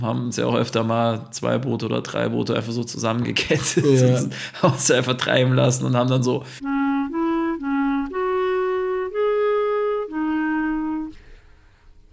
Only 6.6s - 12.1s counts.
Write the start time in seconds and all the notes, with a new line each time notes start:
6.60 C#4
7.09 E4
7.57 C#4
8.10 F#4
9.10 G#4
10.08 D#4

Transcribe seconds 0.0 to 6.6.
Haben uns ja auch öfter mal zwei Boote oder drei Boote einfach so zusammengekettet Ja. und haben uns einfach treiben lassen und haben dann so,